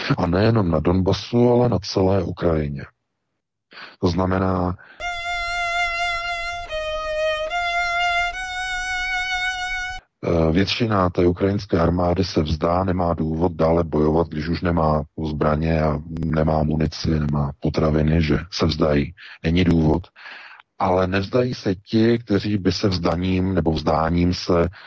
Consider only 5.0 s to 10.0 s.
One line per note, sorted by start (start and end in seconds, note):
5.00 6.67 F5
6.69 7.49 D#5
7.49 8.33 F5
8.33 9.99 F#5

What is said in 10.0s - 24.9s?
eh, většina té ukrajinské armády se vzdá, nemá důvod dále bojovat, když už nemá zbraně a nemá munici, nemá potraviny, že se vzdají. Není důvod. Ale nevzdají se ti, kteří by se vzdaním nebo vzdáním se